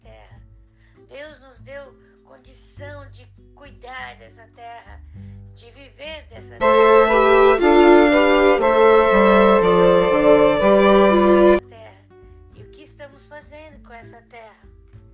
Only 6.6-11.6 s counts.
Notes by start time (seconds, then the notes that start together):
6.60 A3 A4 C5 E5
7.07 G4 B4
7.57 D4 F4 A4 F5
8.10 G4 B4
8.58 A3 A4 C5 E5
9.11 G3
9.60 F3 D5
10.10 D3
10.58 G3 G4 B4
11.10 F4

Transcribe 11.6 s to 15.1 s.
terra. E o que estamos fazendo com essa terra?